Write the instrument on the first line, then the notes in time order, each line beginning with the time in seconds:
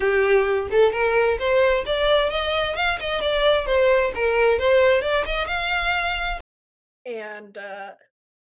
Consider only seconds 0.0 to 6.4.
violin
0.00 G4
0.71 A4
0.92 A#4
1.39 C5
1.85 D5
2.30 D#5
2.76 F5
2.99 D#5
3.21 D5
3.66 C5
4.14 A#4
4.58 C5
5.01 D5
5.25 D#5
5.47 F5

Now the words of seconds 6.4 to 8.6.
And uh